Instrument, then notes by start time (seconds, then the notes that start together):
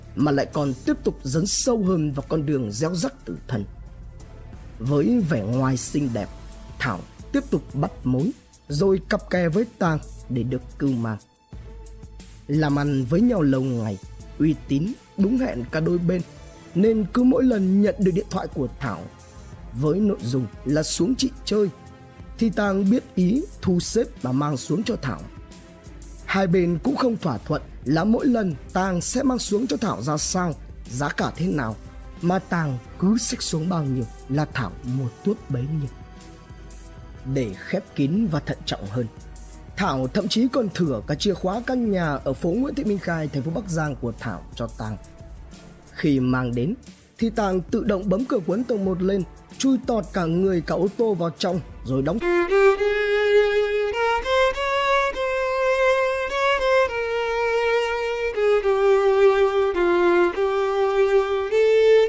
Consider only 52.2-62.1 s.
violin
52.21 F4
52.49 G4
52.77 G#4
53.92 A#4
54.24 C5
54.54 C#5
55.14 C5
56.29 C#5
56.58 C5
56.88 A#4
58.35 G#4
58.63 G4
59.74 F4
60.35 G4
61.50 A4